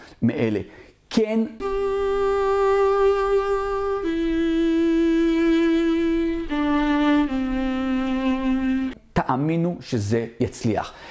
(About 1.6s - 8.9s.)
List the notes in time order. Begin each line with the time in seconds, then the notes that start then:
1.60 G4
4.03 E4
6.49 D4
7.28 C4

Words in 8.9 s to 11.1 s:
תאמינו שזה יצליח.